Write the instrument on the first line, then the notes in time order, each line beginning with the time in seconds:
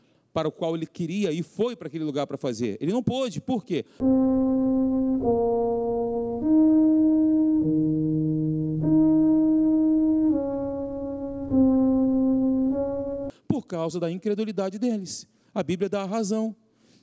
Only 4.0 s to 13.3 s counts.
tuba
4.00 C4
5.23 A#3
6.41 D#4
7.61 D#3
8.82 D#4
10.30 C#4
11.50 C4
12.70 C#4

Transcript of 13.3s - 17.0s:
Por causa da incredulidade deles. A Bíblia dá a razão